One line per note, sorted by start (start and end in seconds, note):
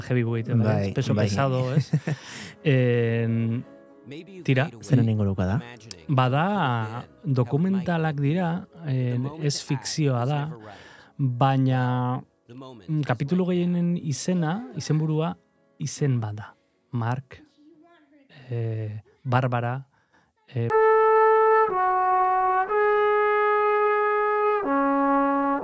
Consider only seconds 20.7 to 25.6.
20.70 21.68 A4
21.69 22.67 F#4
22.68 24.64 G#4
24.64 25.62 C#4